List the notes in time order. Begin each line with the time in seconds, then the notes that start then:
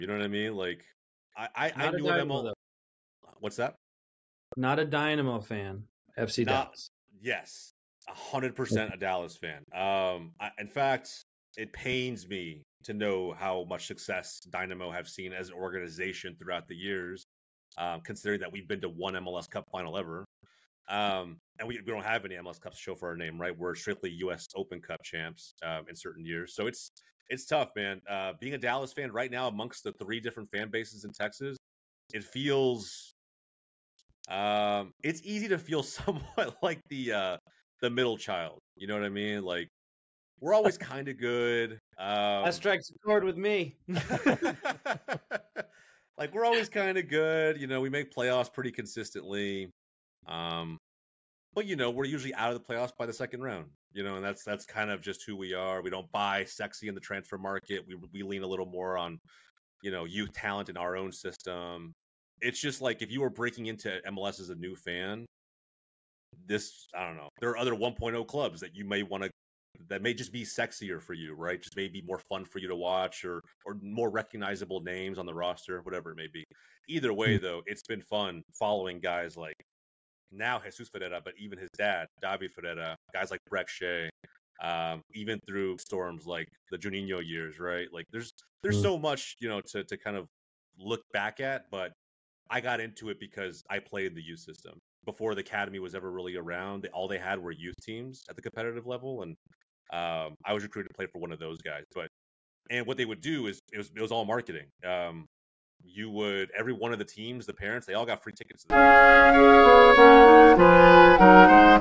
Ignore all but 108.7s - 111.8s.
108.70 C#4 G#4 F5
109.32 G#4 C#5
109.63 B3
109.94 A#3 C#4 F#5
110.24 D#4
110.55 F3 F4 B4 G#5
111.16 F#3 D#4 A#4 F#5
111.47 G#3 C5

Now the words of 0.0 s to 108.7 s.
You know what I mean? Like I I, I knew Dynamo, ML. though. What's that? Not a Dynamo fan. FC Not- Dallas. Yes, hundred percent a Dallas fan. Um, I, in fact, it pains me to know how much success Dynamo have seen as an organization throughout the years. Um, considering that we've been to one MLS Cup final ever, um, and we, we don't have any MLS Cups to show for our name, right? We're strictly U.S. Open Cup champs um, in certain years, so it's it's tough, man. Uh, being a Dallas fan right now, amongst the three different fan bases in Texas, it feels um, it's easy to feel somewhat like the uh, the middle child. You know what I mean? Like we're always kind of good. Um, that strikes a chord with me. like we're always kind of good. You know, we make playoffs pretty consistently. Um, but you know, we're usually out of the playoffs by the second round. You know, and that's that's kind of just who we are. We don't buy sexy in the transfer market. We we lean a little more on, you know, youth talent in our own system. It's just like if you were breaking into MLS as a new fan, this I don't know. There are other 1.0 clubs that you may want to that may just be sexier for you, right? Just maybe more fun for you to watch or or more recognizable names on the roster, whatever it may be. Either way though, it's been fun following guys like now Jesus Ferreira, but even his dad, David Ferreira, guys like Brek Shea, um, even through storms like the Juninho years, right? Like there's there's Mm. so much, you know, to to kind of look back at, but I got into it because I played the youth system. Before the academy was ever really around, all they had were youth teams at the competitive level, and um, I was recruited to play for one of those guys. But and what they would do is it was it was all marketing. Um, you would every one of the teams, the parents, they all got free tickets to